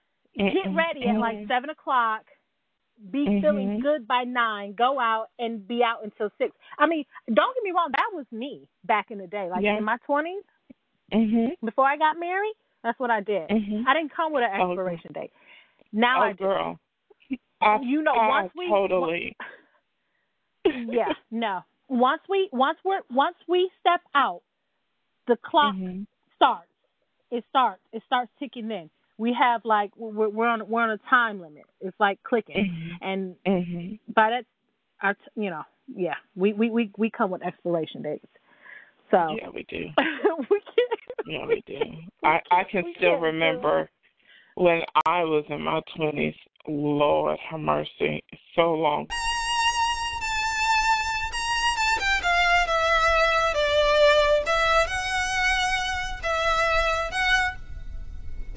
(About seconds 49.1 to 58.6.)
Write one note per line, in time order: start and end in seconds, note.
49.10 50.20 A#5
50.20 51.31 A5
51.32 51.76 A#5
51.76 51.98 A5
51.99 52.21 G5
52.22 52.67 F5
52.67 53.54 E5
53.54 54.43 D5
54.46 54.87 E5
54.87 56.20 F#5
56.23 57.11 E5
57.11 57.55 F#5